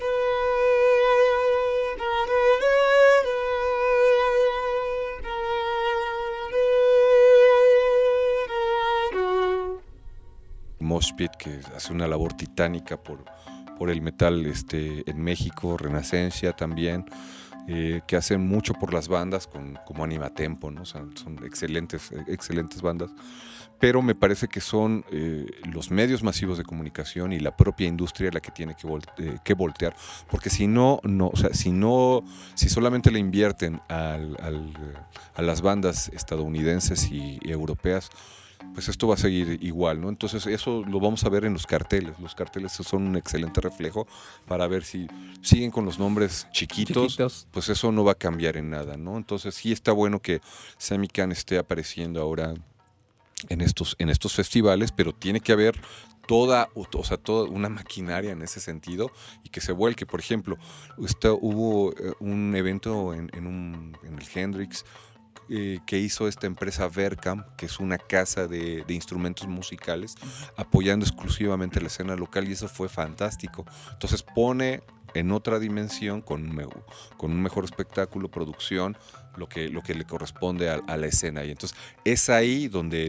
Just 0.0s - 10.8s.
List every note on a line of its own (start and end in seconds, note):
0.00 1.96 B4
1.98 2.27 A#4
2.27 2.60 B4
2.60 3.24 C#5
3.24 5.19 B4
5.23 6.51 A#4
6.51 8.47 B4
8.47 9.12 A#4
9.12 9.78 F#4